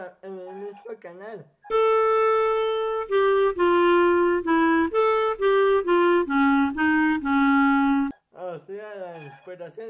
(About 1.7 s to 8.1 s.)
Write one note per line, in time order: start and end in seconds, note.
1.70 3.07 A4
3.08 3.54 G4
3.55 4.43 F4
4.43 4.88 E4
4.90 5.36 A4
5.38 5.84 G4
5.84 6.25 F4
6.25 6.71 C#4
6.74 7.20 D#4
7.21 8.11 C#4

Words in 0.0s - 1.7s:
en, el mismo canal.